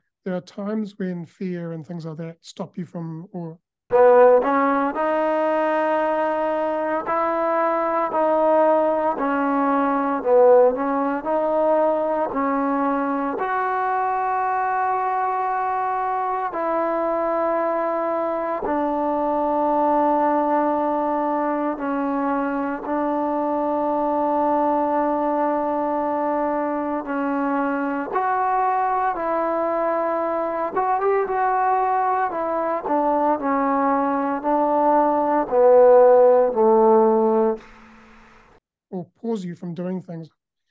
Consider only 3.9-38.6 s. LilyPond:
\new Staff \with { instrumentName = "trombone" } { \time 4/4 \tempo 4 = 57 b8 cis'8 dis'2 e'4 | dis'4 cis'4 b8 cis'8 dis'4 | cis'4 fis'2. | e'2 d'2~ |
d'4 cis'4 d'2~ | d'2 cis'4 fis'4 | e'4. fis'16 g'16 fis'4 e'8 d'8 | cis'4 d'4 b4 a4 | }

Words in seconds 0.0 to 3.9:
there are times when fear and things like that stop you from or